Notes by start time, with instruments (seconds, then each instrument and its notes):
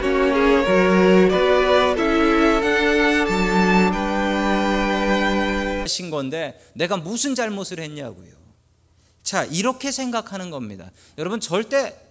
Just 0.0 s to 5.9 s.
0.00 cello A#3, viola C#4, violin F#4 C#5
0.33 violin G#4
0.63 cello F#3, viola F#4, violin A#4
1.29 cello B3, violin B4 D5
1.94 cello C#4, viola E4, violin A4 E5
2.62 cello D4, viola D4, violin F#5
3.25 cello F#3, violin A5
3.92 cello G3, violin B4 G5